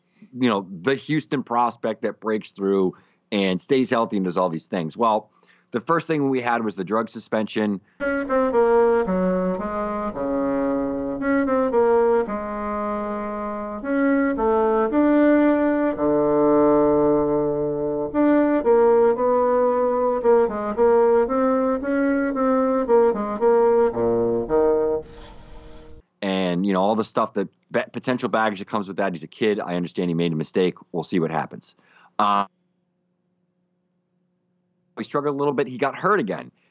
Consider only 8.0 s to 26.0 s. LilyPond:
\new Staff \with { instrumentName = "bassoon" } { \time 4/4 \tempo 4 = 113 cis'8 c'8 ais4 fis4 gis4 | cis2 cis'8 c'8 ais4 | gis2. cis'4 | a4 d'2 d4~ |
d2. d'4 | ais4 b2 ais8 gis8 | ais4 c'4 cis'4 c'4 | ais8 gis8 ais4 ais,4 dis4 | }